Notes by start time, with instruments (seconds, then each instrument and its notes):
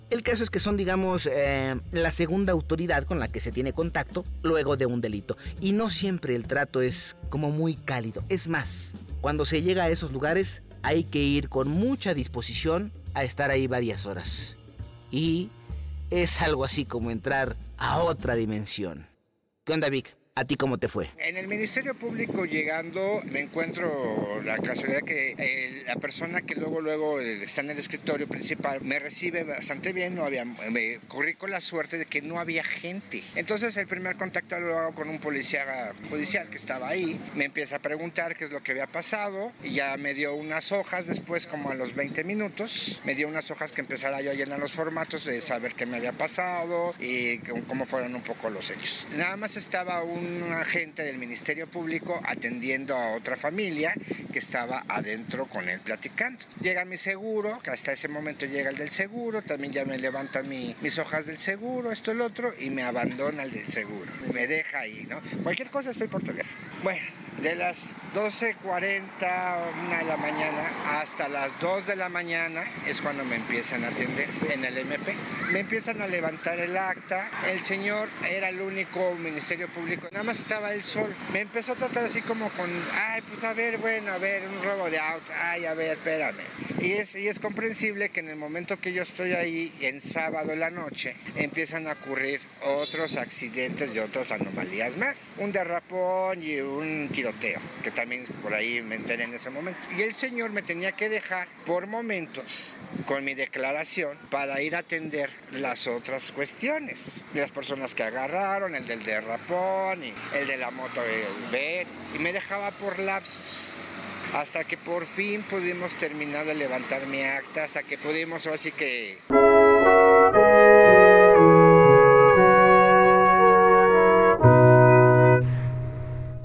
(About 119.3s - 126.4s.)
119.30 tuba C#4, trombone E4, horn G#4, trumpet E5
119.81 trombone F#4, horn A#4
120.32 tuba G#3, trombone G#4, horn B4, trumpet D#5
120.85 tuba F#3
121.34 tuba E3, trumpet C#5
121.84 tuba C#3
122.35 tuba F#3, trombone F#4
123.38 horn A#4
123.90 trombone E4
124.38 tuba B2, trombone D#4, horn F#4, trumpet B4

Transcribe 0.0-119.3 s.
El caso es que son, digamos, eh, la segunda autoridad con la que se tiene contacto luego de un delito. Y no siempre el trato es como muy cálido. Es más, cuando se llega a esos lugares hay que ir con mucha disposición a estar ahí varias horas. Y es algo así como entrar a otra dimensión. ¿Qué onda, Vic? ¿A ti cómo te fue? En el Ministerio Público llegando me encuentro la casualidad que eh, la persona que luego luego eh, está en el escritorio principal me recibe bastante bien, no había, me corrí con la suerte de que no había gente. Entonces el primer contacto lo hago con un policía judicial que estaba ahí, me empieza a preguntar qué es lo que había pasado y ya me dio unas hojas después como a los 20 minutos, me dio unas hojas que empezara yo a llenar los formatos de saber qué me había pasado y cómo fueron un poco los hechos. Nada más estaba un agente del Ministerio Público atendiendo a otra familia que estaba adentro con él platicando. Llega mi seguro, que hasta ese momento llega el del seguro, también ya me levanta mi- mis hojas del seguro, esto, el otro, y me abandona el del seguro. Me deja ahí, ¿no? Cualquier cosa estoy por teléfono. Bueno, de las 12.40, una de la mañana, hasta las 2 de la mañana es cuando me empiezan a atender en el MP. Me empiezan a levantar el acta. El señor era el único ministerio público, nada más estaba él solo. Me empezó a tratar así como con, ay, pues a ver, bueno, a ver, un robo de auto, ay, a ver, espérame. Y es, y es comprensible que en el momento que yo estoy ahí, en sábado en la noche, empiezan a ocurrir otros accidentes de otras anomalías más. Un derrapón y un tiroteo, que también por ahí me enteré en ese momento. Y el señor me tenía que dejar por momentos con mi declaración para ir a atender las otras cuestiones. De las personas que agarraron, el del derrapón el de la moto ver y me dejaba por lapsos. Hasta que por fin pudimos terminar de levantar mi acta, hasta que pudimos así que